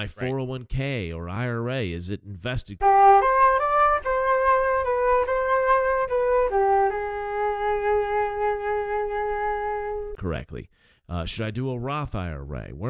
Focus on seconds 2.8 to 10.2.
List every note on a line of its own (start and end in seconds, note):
2.81 3.21 G4
3.21 3.59 C5
3.59 4.00 D5
4.04 4.84 C5
4.84 5.25 B4
5.26 6.08 C5
6.08 6.49 B4
6.50 6.89 G4
6.89 10.15 G#4